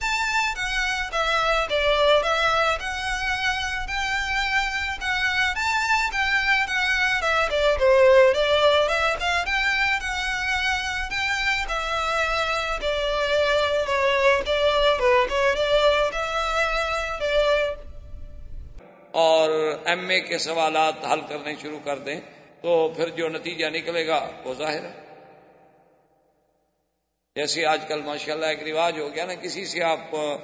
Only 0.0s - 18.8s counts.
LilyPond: \new Staff \with { instrumentName = "violin" } { \time 4/4 \tempo 4 = 108 a''4 fis''4 e''4 d''4 | e''4 fis''2 g''4~ | g''4 fis''4 a''4 g''4 | fis''4 e''8 d''8 c''4 d''4 |
e''8 f''8 g''4 fis''2 | g''4 e''2 d''4~ | d''4 cis''4 d''4 b'8 cis''8 | d''4 e''2 d''4 | }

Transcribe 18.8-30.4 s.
اور ایم اے کے سوالات حل کرنے شروع کر دیں، تو پھر جو نتیجہ نکلے گا وہ ظاہر ہے۔ جیسے آج کل ماشاءاللہ ایک رواج ہو گیا نا، کسی سے آپ